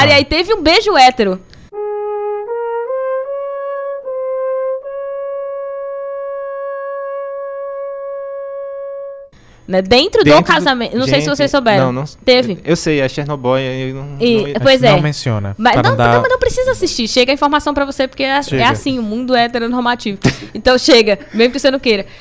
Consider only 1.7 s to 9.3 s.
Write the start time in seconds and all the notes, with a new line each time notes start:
1.72 G#4
2.47 A#4
2.86 C5
3.24 C#5
4.04 C5
4.82 C#5